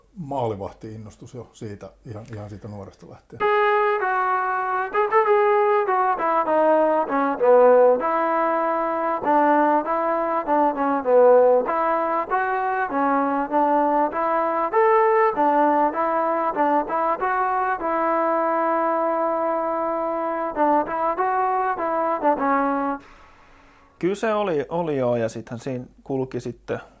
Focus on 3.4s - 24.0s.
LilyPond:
\new Staff \with { instrumentName = "trombone" } { \time 4/4 \tempo 4 = 98 gis'4 fis'4. gis'16 a'16 gis'4 | fis'8 e'8 dis'4 cis'8 b4 e'8~ | e'4. d'4 e'4 d'8 | cis'8 b4 e'4 fis'4 cis'8~ |
cis'8 d'4 e'4 a'4 d'8~ | d'8 e'4 d'8 e'8 fis'4 e'8~ | e'1 | d'8 e'8 fis'4 e'8. d'16 cis'4 | }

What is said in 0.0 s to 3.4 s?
maalivahti-innostus jo siitä, ihan, ihan siitä nuoresta lähtien?